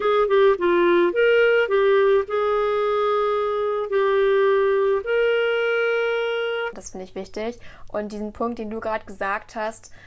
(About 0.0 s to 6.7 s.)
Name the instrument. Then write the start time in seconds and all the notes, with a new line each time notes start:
clarinet
0.00 G#4
0.28 G4
0.58 F4
1.12 A#4
1.68 G4
2.27 G#4
3.89 G4
5.04 A#4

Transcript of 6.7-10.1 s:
Das finde ich wichtig. Und diesen Punkt, den du gerade gesagt hast,